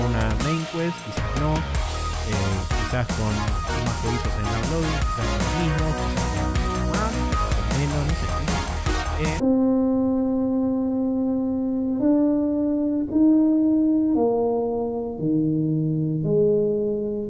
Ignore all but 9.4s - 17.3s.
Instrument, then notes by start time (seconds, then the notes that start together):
tuba
9.40 C4
11.99 D4
13.11 D#4
14.15 A#3
15.18 D#3
16.23 G#3